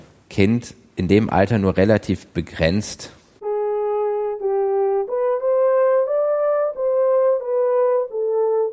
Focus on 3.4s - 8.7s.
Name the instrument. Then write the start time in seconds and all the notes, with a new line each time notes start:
horn
3.41 G#4
4.40 G4
5.08 B4
5.40 C5
6.07 D5
6.75 C5
7.40 B4
8.10 A4